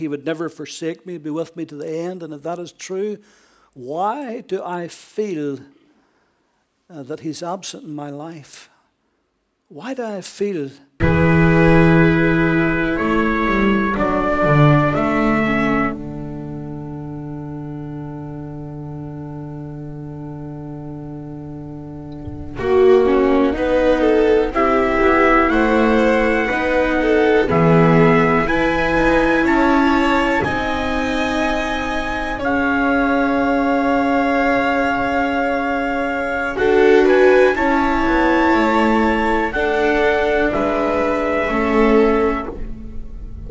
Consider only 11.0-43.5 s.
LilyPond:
<<
  \new Staff \with { instrumentName = "trumpet" } { \time 4/4 \tempo 4 = 61 b'2 cis''4 d''4 | e''4 fis''2.~ | fis''1~ | fis''4.~ fis''16 e''4 fis''4~ fis''16~ |
fis''8. e''4 gis''4 a''4 gis''16~ | gis''4.~ gis''16 f''2~ f''16~ | f''2 fis''8 gis''8 a''4~ | a''4 fis''4 e''2 | }
  \new Staff \with { instrumentName = "violin" } { \time 4/4 gis'2 a'2~ | a'1~ | a'2.~ a'8. fis'16~ | fis'8. b'8 a'8 g'4 c''4 b'16~ |
b'16 a'8 gis'4 b'4 cis''4 dis''16~ | dis''4.~ dis''16 cis''2~ cis''16~ | cis''2 a'8 b'8 cis''4~ | cis''4 a'4 b'4 a'4 | }
  \new Staff \with { instrumentName = "viola" } { \time 4/4 e'2. d'4~ | d'8 cis'8 d'2.~ | d'2.~ d'8. fis'16~ | fis'16 cis'8 dis'4 e'2 dis'16~ |
dis'8. b4 e'2 dis'16~ | dis'4.~ dis'16 gis'2~ gis'16~ | gis'2 fis'4 e'4~ | e'4 d'2 cis'4 | }
  \new Staff \with { instrumentName = "double bass" } { \time 4/4 e2 a8 g8 fis8 d8 | a4 d2.~ | d2.~ d8. ais16~ | ais8. b4 c'8 b8 a4 b16~ |
b8. e4 e'8 dis'8 cis'4 c'16~ | c'4.~ c'16 cis'2~ cis'16~ | cis'2 d'4 cis'8 b8 | a4 d'4 gis4 a4 | }
>>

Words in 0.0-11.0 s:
He would never forsake me, be with me to the end? And if that is true, why do I feel uh, that He's absent in my life? Why do I feel